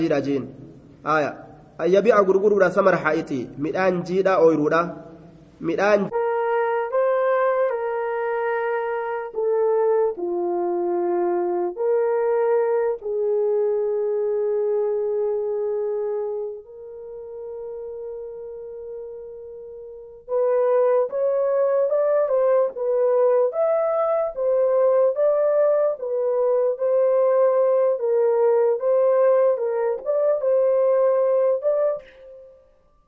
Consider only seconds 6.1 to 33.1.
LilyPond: \new Staff \with { instrumentName = "horn" } { \time 4/4 \tempo 4 = 74 ais'4 c''4 ais'2 | a'4 f'2 ais'4~ | ais'8 gis'2.~ gis'8~ | gis'4 ais'2.~ |
ais'4. b'4 cis''4 d''8 | c''8 b'4 e''4 c''4 d''8~ | d''8 b'4 c''4. ais'4 | c''4 ais'8 d''8 c''4. d''8 | }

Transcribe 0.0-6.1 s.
jiidha jiin aya ayyabi'a gurguruudha samara haa'itii midhaan jiidha ooyiruudha midhaan